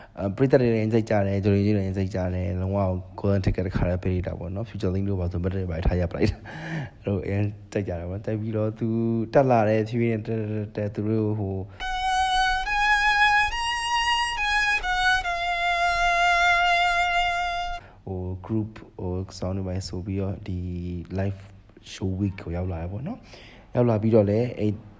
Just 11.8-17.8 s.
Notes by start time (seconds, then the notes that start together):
11.80 F#5
12.65 G#5
13.51 A#5
14.37 G#5
14.82 F#5
15.23 F5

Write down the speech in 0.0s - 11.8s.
ပရိသတ်တွေလည်းစိတ်ကြတယ်ကျွန်တော်ကြီးလည်းစိတ်ကြတယ်လုံးဝ golden ticket တစ်ခါလည်းပေးတာပေါ့နော် future thing တို့ပါဆိုမတက်ပဲထားရပလိုက်တာ အဲ့လိုအရင်တက်ကြတယ်ပေါ့တက်ပြီးတော့သူတက်လာတဲ့ဖြည်းဖြည်းနဲ့တက်သူတို့ဟို